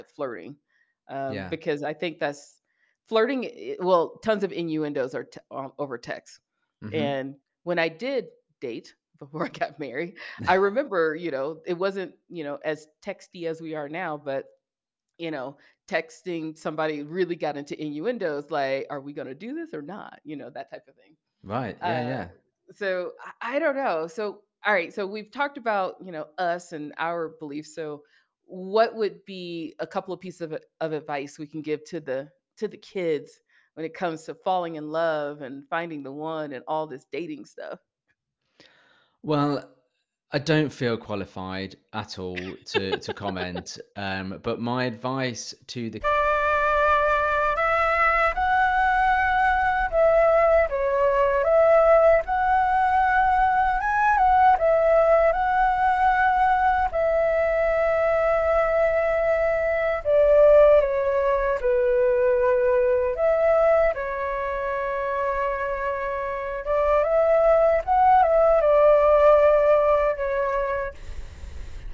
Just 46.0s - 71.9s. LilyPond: \new Staff \with { instrumentName = "flute" } { \time 4/4 \tempo 4 = 77 d''2 e''4 fis''4~ | fis''4 e''4 cis''4 e''4 | fis''2 gis''8 fis''8 e''4 | fis''2 e''2~ |
e''2 d''4 cis''4 | b'2 e''4 cis''4~ | cis''2~ cis''8 d''8 e''4 | fis''8 e''8 d''2 cis''4 | }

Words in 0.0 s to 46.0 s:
it flirting, um, Yeah. because I think that's flirting i well, tons of innuendos are t o over text, Mhm. and when I did date before I got married, I remember, you know, it wasn't, you know, as texty as we are now, but you know, texting somebody really got into innuendos like, "Are we gonna do this or not?" You know, that type of thing. Right. Yeah, Uh, yeah. so I I don't know. So All right, so we've talked about, you know, us and our beliefs. So what would be a couple of pieces of, of advice we can give to the to the kids when it comes to falling in love and finding the one and all this dating stuff? Well, I don't feel qualified at all to to comment, um, but my advice to the